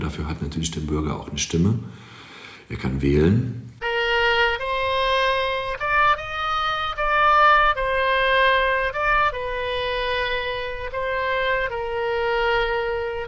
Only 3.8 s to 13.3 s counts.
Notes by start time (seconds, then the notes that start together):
3.81 A#4
4.59 C5
5.80 D5
6.16 D#5
6.97 D5
7.75 C5
8.93 D5
9.32 B4
10.92 C5
11.69 A#4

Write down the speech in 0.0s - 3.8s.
Dafür hat natürlich der Bürger auch eine Stimme. Er kann wählen.